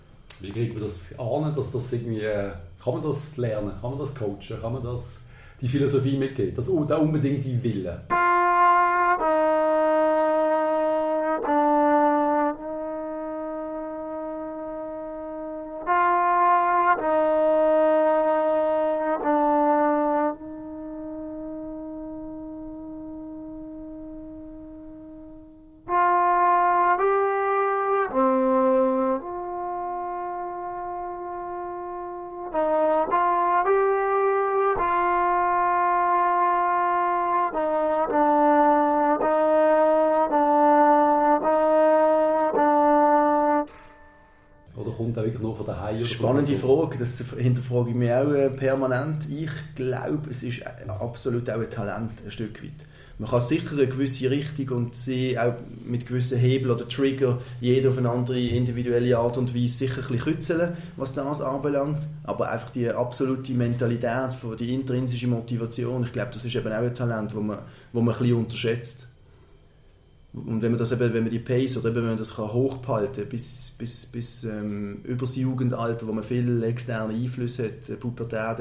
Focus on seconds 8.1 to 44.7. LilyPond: \new Staff \with { instrumentName = "trombone" } { \time 4/4 \tempo 4 = 54 f'4 dis'2 d'4 | dis'2. f'4 | dis'2 d'4 dis'4~ | dis'1 |
f'4 g'4 c'4 f'4~ | f'2 dis'8 f'8 g'4 | f'2~ f'8 dis'8 d'4 | dis'4 d'4 dis'4 d'4 | }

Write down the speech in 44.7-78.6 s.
Oder kommt der wirklich nur von daheim? Spannende Frage, das hinterfrage ich mich auch äh, permanent. Ich glaube, es ist absolut auch ein Talent, ein Stück weit. Man kann sicher eine gewisse Richtung und sie auch mit gewissen Hebel oder Trigger jeder auf eine andere individuelle Art und Weise sicher ein bisschen kützeln, was das anbelangt. Aber einfach die absolute Mentalität, die intrinsische Motivation, ich glaube, das ist eben auch ein Talent, wo man, wo man ein bisschen unterschätzt. Und wenn man das eben, wenn man die Pace oder eben, wenn man das kann hochhalten bis, bis, bis ähm, über das Jugendalter, wo man viele externe Einflüsse hat, Pubertät